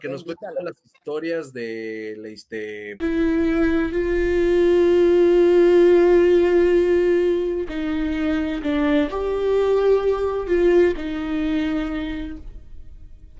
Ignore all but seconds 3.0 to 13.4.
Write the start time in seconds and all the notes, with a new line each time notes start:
3.00 E4
3.92 F4
7.68 D#4
8.62 D4
9.10 G4
10.47 F4
10.96 D#4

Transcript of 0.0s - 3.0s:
que nos cuente las historias de, este,